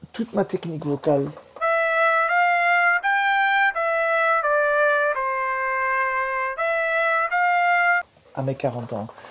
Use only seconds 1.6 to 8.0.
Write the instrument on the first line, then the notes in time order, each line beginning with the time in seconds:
trumpet
1.60 E5
2.28 F5
3.02 G5
3.75 E5
4.42 D5
5.15 C5
6.57 E5
7.30 F5